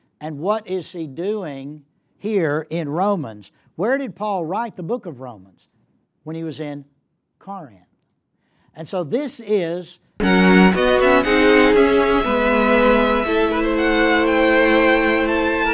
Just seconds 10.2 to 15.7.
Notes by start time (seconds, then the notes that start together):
10.20 F#3 C#4 A#4 F#5
10.74 B3 F#4 D#5
11.00 C#4 E5
11.23 C4 D#4 G#4 F#5
11.73 C#4 E5
12.24 G#3 B3 B4
13.24 A3 E4 A4
13.51 B4
13.63 C5
13.77 F#5
14.26 G5
15.27 A5
15.64 A#4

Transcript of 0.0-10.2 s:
And what is he doing here in Romans? Where did Paul write the book of Romans? When he was in Corinth. And so this is,